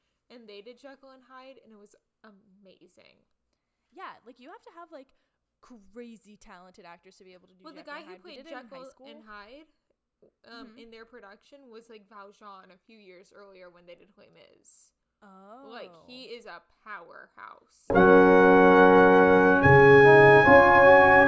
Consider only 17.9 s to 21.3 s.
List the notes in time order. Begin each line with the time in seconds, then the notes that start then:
17.90 F#3 C#4 A#4 F#5
19.61 C#3 G#4 G#5
20.03 D#4
20.43 C#4 F4 C#5
20.85 F#4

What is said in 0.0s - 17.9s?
and they did Jekyll and Hyde, and it was amazing. Yeah, like you have to have like crazy talented actors to be able to do Well, the guy who played did it in high Jekyll and Hyde um, Mhm. in their production was like Valjean a few years earlier when they did Les Mis. oh. Like he is a powerhouse.